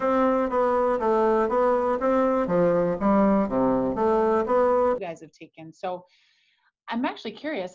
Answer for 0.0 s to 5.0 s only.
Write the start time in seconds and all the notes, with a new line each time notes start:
0.00 C4
0.49 B3
0.99 A3
1.48 B3
1.99 C4
2.47 F3
3.00 G3
3.48 C3
3.95 A3
4.46 B3